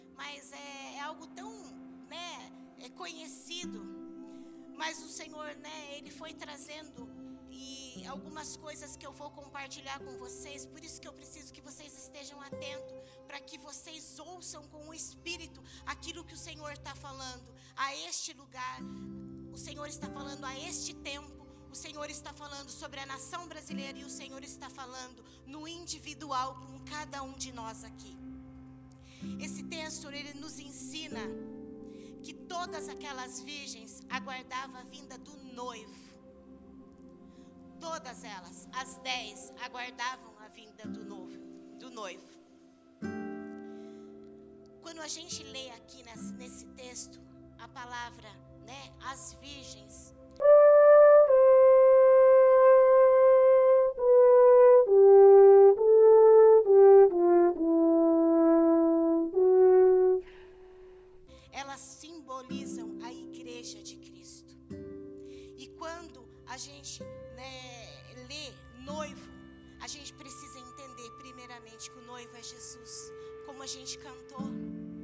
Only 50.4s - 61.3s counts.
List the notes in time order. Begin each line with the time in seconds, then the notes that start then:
50.40 D5
51.27 C5
53.97 B4
54.86 G4
55.76 A4
56.64 G4
57.10 F4
57.56 E4
59.32 F#4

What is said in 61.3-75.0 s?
elas simbolizam a igreja de Cristo. E quando a gente né, lê noivo, a gente precisa entender primeiramente que o noivo é Jesus, como a gente cantou,